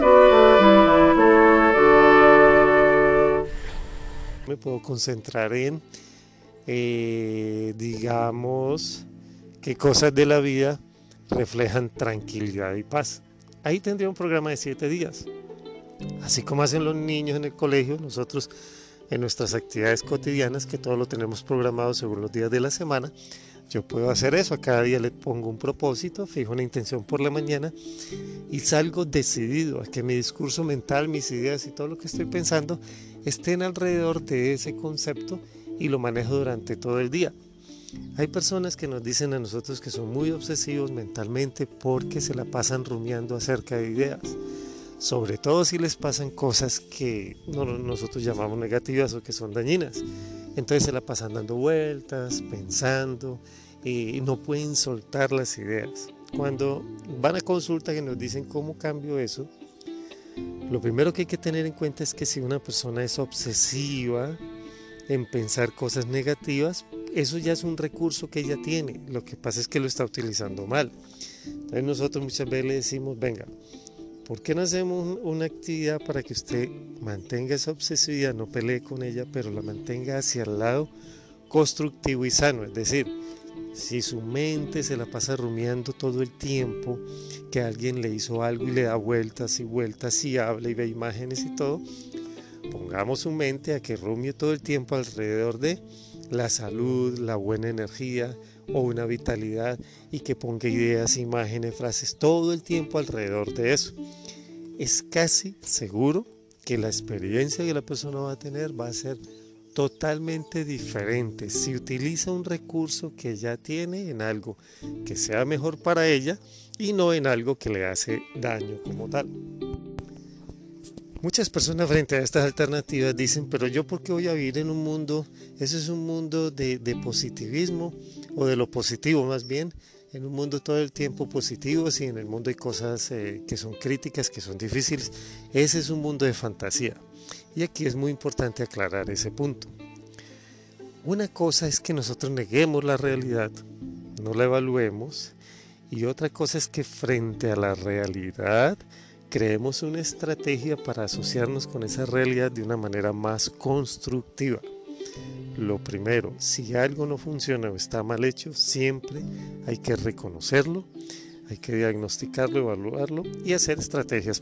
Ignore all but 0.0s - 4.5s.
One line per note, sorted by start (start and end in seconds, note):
0.00 0.30 B3
0.00 0.58 F#4
0.00 1.15 B4
0.00 1.14 D5
0.30 0.58 A3
0.58 0.84 G3
0.58 1.73 E4
0.84 1.13 E3
1.15 1.73 A3
1.15 3.47 A4
1.15 1.72 C#5
1.72 3.46 D3
1.72 3.45 F#4
1.72 3.44 D5